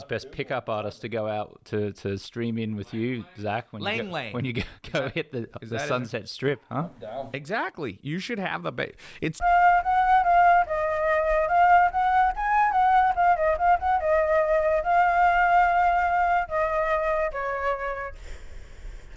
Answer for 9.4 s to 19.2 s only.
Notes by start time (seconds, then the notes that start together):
9.40 F5
9.82 F#5
10.23 F5
10.66 D#5
11.48 F5
11.91 F#5
12.36 G#5
12.71 F#5
13.15 F5
13.36 D#5
13.57 F5
13.79 F#5
13.99 D#5
14.83 F5
16.48 D#5
17.31 C#5